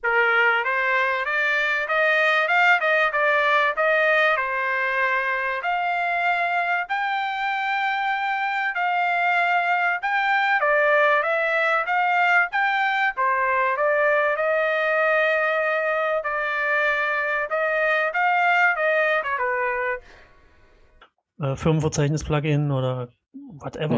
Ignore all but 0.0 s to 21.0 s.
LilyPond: \new Staff \with { instrumentName = "trumpet" } { \time 4/4 \tempo 4 = 96 ais'4 c''4 d''4 dis''4 | f''8 dis''8 d''4 dis''4 c''4~ | c''4 f''2 g''4~ | g''2 f''2 |
g''4 d''4 e''4 f''4 | g''4 c''4 d''4 dis''4~ | dis''2 d''2 | dis''4 f''4 dis''8. cis''16 b'4 | }